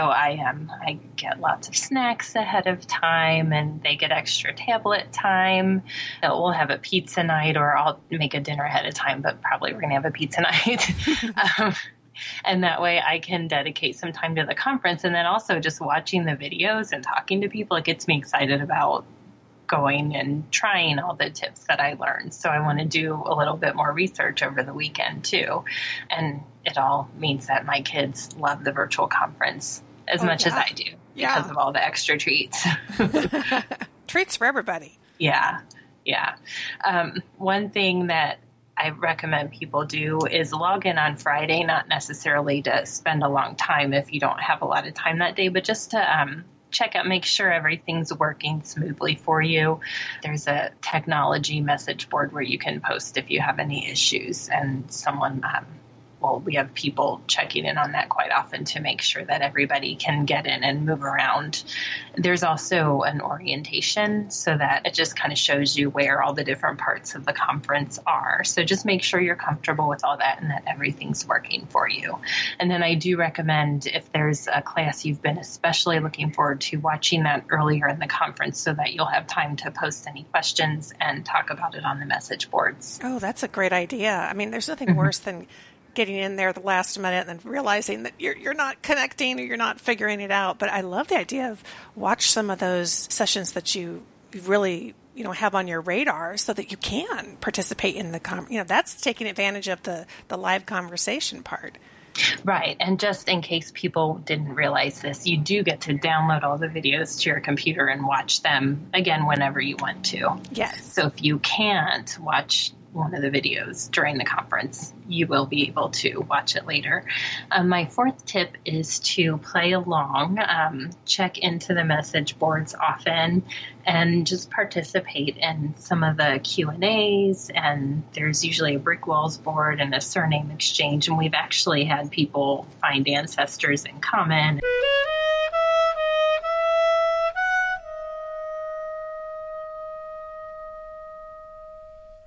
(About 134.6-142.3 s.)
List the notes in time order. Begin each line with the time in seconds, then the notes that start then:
134.62 B4
134.82 C#5
135.04 D#5
135.51 E5
135.95 D#5
136.42 E5
137.34 F#5
137.78 D#5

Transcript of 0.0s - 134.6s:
I um, I get lots of snacks ahead of time, and they get extra tablet time. We'll have a pizza night, or I'll make a dinner ahead of time, but probably we're going to have a pizza night. um, and that way I can dedicate some time to the conference. And then also just watching the videos and talking to people, it gets me excited about going and trying all the tips that I learned. So I want to do a little bit more research over the weekend too. And it all means that my kids love the virtual conference as oh, much yeah. as I do yeah. because of all the extra treats. treats for everybody. Yeah. Yeah. Um, one thing that I recommend people do is log in on Friday, not necessarily to spend a long time if you don't have a lot of time that day, but just to um, check out, make sure everything's working smoothly for you. There's a technology message board where you can post if you have any issues, and someone um, well, we have people checking in on that quite often to make sure that everybody can get in and move around. There's also an orientation so that it just kind of shows you where all the different parts of the conference are. So just make sure you're comfortable with all that and that everything's working for you. And then I do recommend if there's a class you've been especially looking forward to watching that earlier in the conference so that you'll have time to post any questions and talk about it on the message boards. Oh, that's a great idea. I mean, there's nothing mm-hmm. worse than getting in there the last minute and then realizing that you're you're not connecting or you're not figuring it out. But I love the idea of watch some of those sessions that you really you know have on your radar so that you can participate in the com- you know that's taking advantage of the the live conversation part. Right. And just in case people didn't realize this, you do get to download all the videos to your computer and watch them again whenever you want to. Yes. So if you can't watch one of the videos during the conference. You will be able to watch it later. Um, my fourth tip is to play along, um, check into the message boards often, and just participate in some of the Q and A's. And there's usually a brick walls board and a surname exchange. And we've actually had people find ancestors in common